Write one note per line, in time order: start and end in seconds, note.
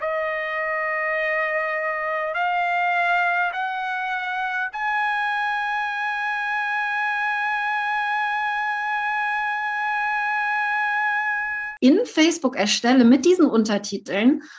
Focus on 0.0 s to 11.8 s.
0.00 2.34 D#5
2.34 3.51 F5
3.52 4.70 F#5
4.72 11.77 G#5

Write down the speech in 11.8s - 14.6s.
in Facebook erstelle mit diesen Untertiteln